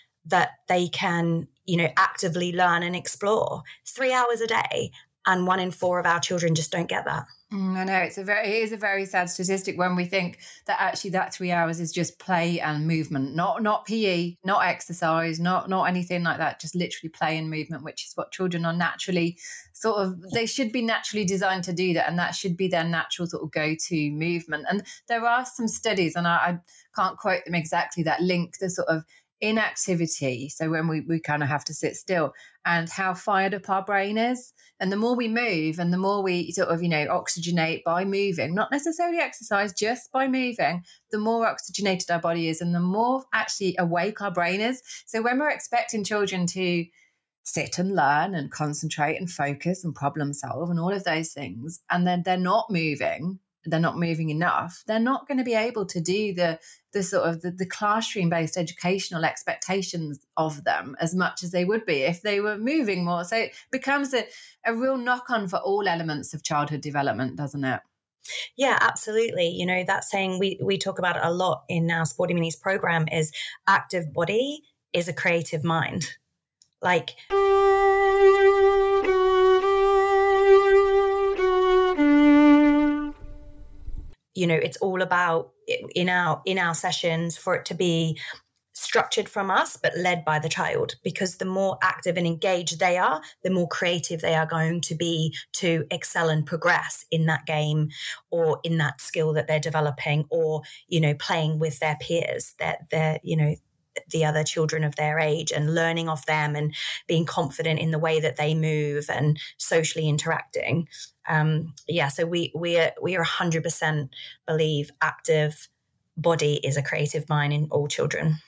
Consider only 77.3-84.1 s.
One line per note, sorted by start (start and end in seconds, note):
77.30 79.03 G4
79.05 79.61 F#4
79.61 81.34 G4
81.38 81.95 F#4
81.95 83.11 D4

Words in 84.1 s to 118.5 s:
you know, it's all about in our in our sessions for it to be structured from us, but led by the child. Because the more active and engaged they are, the more creative they are going to be to excel and progress in that game or in that skill that they're developing or, you know, playing with their peers, that they're, you know, the other children of their age and learning off them and being confident in the way that they move and socially interacting. Um, yeah, so we we are we are hundred percent believe active body is a creative mind in all children.